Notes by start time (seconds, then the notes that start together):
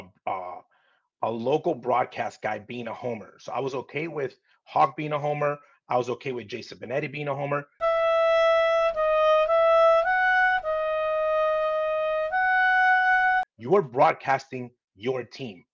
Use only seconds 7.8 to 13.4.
7.80 E5
8.93 D#5
9.47 E5
10.03 F#5
10.63 D#5
12.30 F#5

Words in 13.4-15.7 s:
You're broadcasting your team.